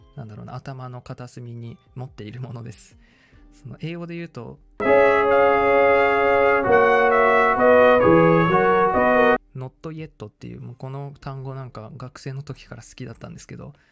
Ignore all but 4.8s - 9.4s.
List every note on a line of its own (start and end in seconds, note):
4.80 6.66 C#4
4.80 6.63 G#4
4.80 7.53 C#5
4.80 5.25 E5
5.30 6.66 F5
6.63 7.56 A#3
6.63 7.99 F#4
6.70 7.10 F#5
7.10 7.56 E5
7.53 8.02 B3
7.53 8.44 B4
7.53 7.99 D#5
7.99 8.47 E3
7.99 8.47 G#4
7.99 8.90 C#5
8.47 8.93 F#3
8.47 9.36 F#4
8.47 8.94 A#4
8.93 9.36 B3
8.93 9.15 B4
8.93 9.36 D#5
9.15 9.36 A#4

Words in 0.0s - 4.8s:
なんだろうな頭の片隅に持っているものです。その英語で言うと